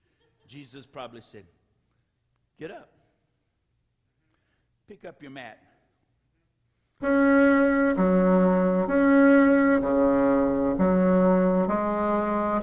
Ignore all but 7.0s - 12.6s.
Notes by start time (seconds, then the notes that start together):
7.02 C#4
7.96 F#3
8.87 C#4
9.81 C#3
10.78 F#3
11.67 G#3